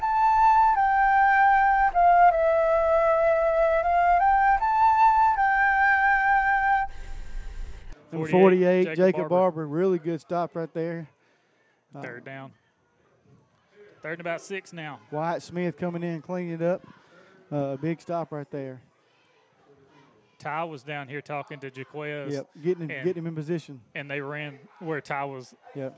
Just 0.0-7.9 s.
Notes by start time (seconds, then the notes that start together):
0.00 A5
0.75 G5
1.93 F5
2.31 E5
3.83 F5
4.19 G5
4.59 A5
5.36 G5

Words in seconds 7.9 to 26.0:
Number 48, 48, Jacob Jacob, Barber. Barber. Really good stop right there. Uh, Third down. Third and about six now. Wyatt Smith coming in, cleaning it up. Uh, big stop right there. Ty was down here talking to Jaquez. Yep, getting him, and- getting him in position. and they ran where Ty was Yep.